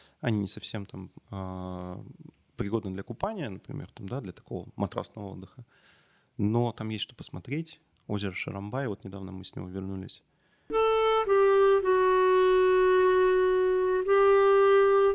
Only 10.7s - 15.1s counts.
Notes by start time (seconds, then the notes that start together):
10.70 A4
11.26 G4
11.82 F#4
14.05 G4